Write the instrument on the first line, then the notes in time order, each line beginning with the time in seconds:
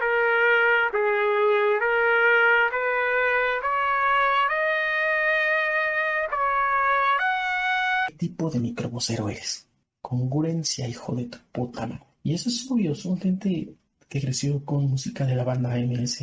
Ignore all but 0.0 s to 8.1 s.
trumpet
0.00 A#4
0.93 G#4
1.80 A#4
2.71 B4
3.61 C#5
4.48 D#5
6.31 C#5
7.18 F#5